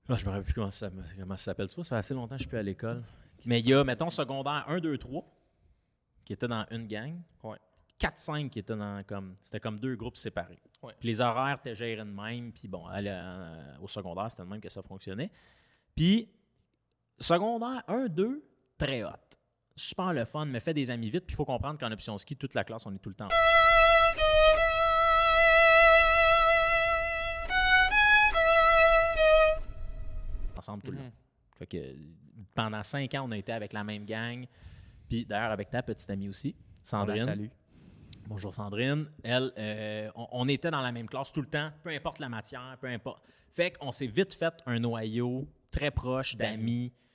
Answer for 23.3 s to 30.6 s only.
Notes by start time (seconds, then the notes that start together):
23.30 E5
24.17 D#5
24.56 E5
27.49 F#5
27.90 G#5
28.33 E5
29.15 D#5